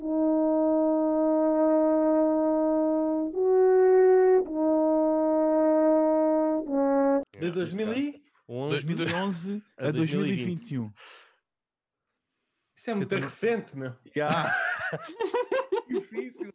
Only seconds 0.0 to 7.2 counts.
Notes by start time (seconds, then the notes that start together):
0.00 D#4
3.33 F#4
4.45 D#4
6.66 C#4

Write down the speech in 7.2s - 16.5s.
De 2000 e... 11, 2011 a a 2020. 2021. Isso é muito recente, meu. Yeah. Difícil.